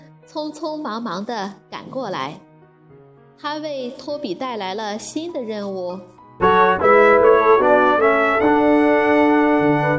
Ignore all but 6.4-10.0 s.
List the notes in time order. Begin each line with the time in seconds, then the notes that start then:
6.40 F#3 F#4 A4 C#5
6.80 G#3 E4 B4 E5
7.20 A3 C#5
7.39 A4
7.56 B3 D4 F#4 D5
7.97 A3 C#4 A4 E5
8.40 D4 F#5
9.59 D3
9.81 B4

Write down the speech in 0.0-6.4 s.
匆匆忙忙的赶过来。他为托比带来了新的任务。